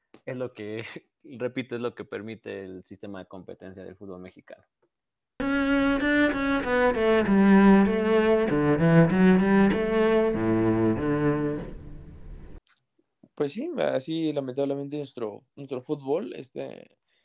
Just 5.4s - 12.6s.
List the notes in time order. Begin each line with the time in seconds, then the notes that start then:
5.40 C#4
6.00 D4
6.32 C#4
6.63 B3
6.94 A3
7.27 G3
7.85 A3
8.50 D3
8.79 E3
9.10 F#3
9.39 G3
9.73 A3
10.34 A2
10.96 D3